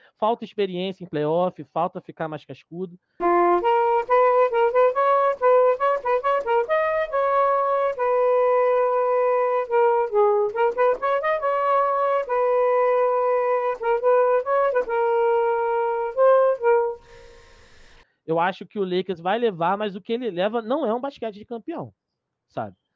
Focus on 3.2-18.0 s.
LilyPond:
\new Staff \with { instrumentName = "saxophone" } { \time 4/4 \tempo 4 = 139 f'4 ais'4 b'4 ais'8 b'8 | cis''4 b'4 cis''8 b'8 cis''8 ais'8 | dis''4 cis''2 b'4~ | b'2. ais'4 |
gis'4 ais'8 b'8 cis''8 dis''8 cis''4~ | cis''4 b'2.~ | b'8 ais'8 b'4 cis''8. b'16 ais'4~ | ais'2 c''4 ais'4 | }